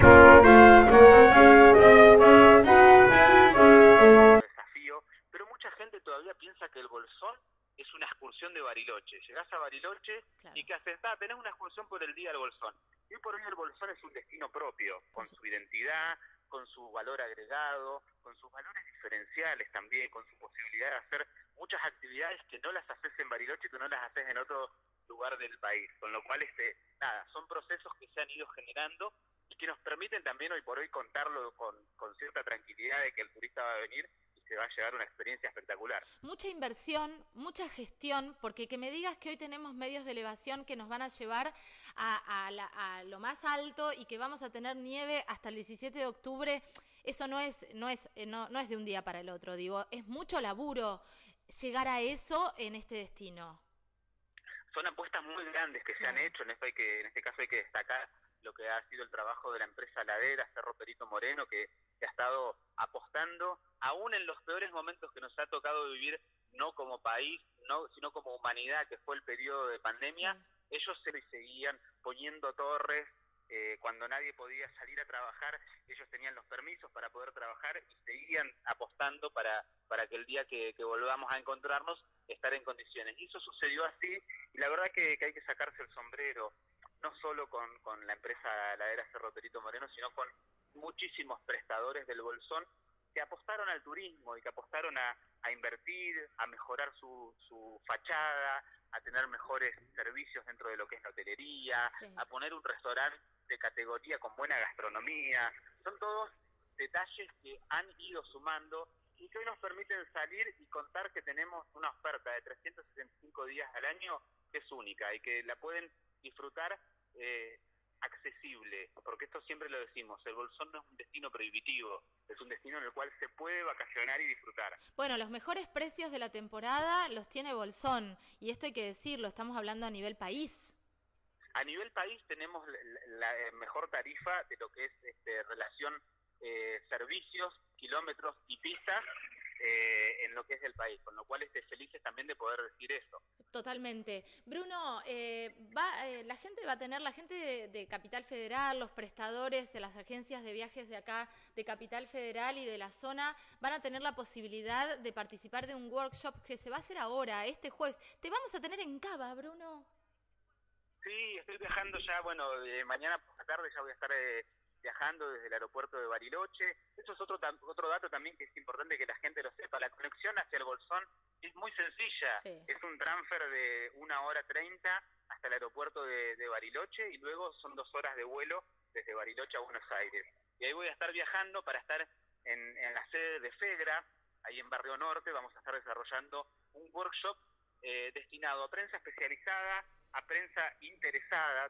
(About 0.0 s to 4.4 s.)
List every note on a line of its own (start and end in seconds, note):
0.00 0.43 A#3
0.00 0.43 C#4
0.00 0.42 F4
0.00 0.46 A#4
0.42 0.87 A3
0.42 0.87 F4
0.42 0.86 C5
0.42 0.90 F5
0.89 1.11 A#3
0.89 1.33 A#4
0.89 1.79 C#5
0.89 1.33 F#5
1.11 1.29 C4
1.29 1.74 C#4
1.29 2.66 G#4
1.29 1.73 F5
1.73 2.21 C4
1.73 2.17 D#5
1.79 2.18 D#5
2.18 2.63 C#4
2.18 2.63 C#5
2.18 2.64 E5
2.63 3.07 D#4
2.63 3.10 F#4
2.63 3.52 B4
2.63 3.08 F#5
3.09 3.28 E4
3.09 3.56 E4
3.09 3.53 G#5
3.28 3.50 F#4
3.52 3.99 C#4
3.52 3.99 G#4
3.52 4.40 C#5
3.52 4.40 E5
3.99 4.40 A3
3.99 4.40 A4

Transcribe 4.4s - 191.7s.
desafío, pero mucha gente todavía piensa que el Bolsón es una excursión de Bariloche. Llegás a Bariloche claro. y que haces, ah, tenés una excursión por el día del Bolsón. Y por hoy el Bolsón es un destino propio, con su identidad, con su valor agregado, con sus valores diferenciales también, con su posibilidad de hacer muchas actividades que no las haces en Bariloche, que no las haces en otro lugar del país. Con lo cual, este, nada, son procesos que se han ido generando y que nos permiten también hoy por hoy contarlo con, con cierta tranquilidad de que el turista va a venir y se va a llevar una experiencia espectacular. Mucha inversión, mucha gestión, porque que me digas que hoy tenemos medios de elevación que nos van a llevar a, la, a lo más alto y que vamos a tener nieve hasta el 17 de octubre, eso no es, no es, no, no es de un día para el otro, digo, es mucho laburo llegar a eso en este destino son apuestas muy grandes que se han hecho, en, esto hay que, en este caso hay que destacar lo que ha sido el trabajo de la empresa Ladera, Cerro Perito Moreno, que, que ha estado apostando, aún en los peores momentos que nos ha tocado vivir no como país, no, sino como humanidad, que fue el periodo de pandemia, ellos se seguían poniendo torres, eh, cuando nadie podía salir a trabajar, ellos tenían los permisos para poder trabajar y seguían apostando para, para que el día que, volvamos a encontrarnos estar en condiciones. Y eso sucedió así, y la verdad que, hay que sacarse el sombrero, no solo con, la empresa ladera Cerro Perito Moreno, sino con muchísimos prestadores del Bolsón que apostaron al turismo y que apostaron a, invertir, a mejorar su, su fachada, a tener mejores servicios dentro de lo que es la hotelería, a poner un restaurante de categoría con buena gastronomía. Son todos detalles que han ido sumando y que hoy nos permiten salir y contar que tenemos una oferta de 365 días al año que es única y que la pueden disfrutar eh, accesible, porque esto siempre lo decimos, el Bolsón no es un destino prohibitivo, es un destino en el cual se puede vacacionar y disfrutar. Bueno, los mejores precios de la temporada los tiene Bolsón, y esto hay que decirlo, estamos hablando a nivel país. A nivel país tenemos la, eh, mejor tarifa de lo que es este, relación eh, servicios, kilómetros y pistas eh, en lo que es el país, con lo cual estoy felices también de poder decir eso. Totalmente. Bruno, va, la gente va a tener, la gente de, de, Capital Federal, los prestadores de las agencias de viajes de acá, de Capital Federal y de la zona, van a tener la posibilidad de participar de un workshop que se va a hacer ahora, este jueves. Te vamos a tener en Cava, Bruno. Sí, estoy viajando ya, bueno, mañana por la tarde ya voy a estar eh, viajando desde el aeropuerto de Bariloche. Eso es otro otro dato también que es importante que la gente lo sepa. La conexión hacia el Bolsón es muy sencilla. Es un transfer de una hora treinta hasta el aeropuerto de, Bariloche y luego son dos horas de vuelo desde Bariloche a Buenos Aires. Y ahí voy a estar viajando para estar en, la sede de FEGRA, ahí en Barrio Norte. Vamos a estar desarrollando un workshop eh, destinado a prensa especializada, a prensa interesada